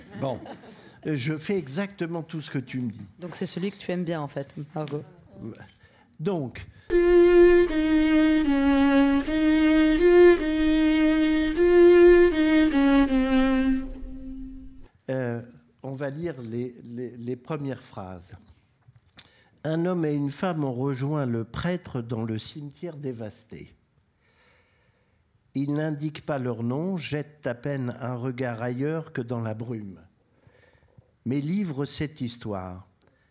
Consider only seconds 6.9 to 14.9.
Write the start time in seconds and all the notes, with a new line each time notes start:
6.90 F4
7.69 D#4
8.45 C#4
9.27 D#4
9.99 F4
10.38 D#4
11.56 F4
12.31 D#4
12.71 C#4
13.07 C4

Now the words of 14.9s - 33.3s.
euh, on va lire les, les premières phrases un homme et une femme ont rejoint le prêtre dans le cimetière dévasté. Ils n'indiquent pas leur nom, jettent à peine un regard ailleurs que dans la brume, mais livrent cette histoire.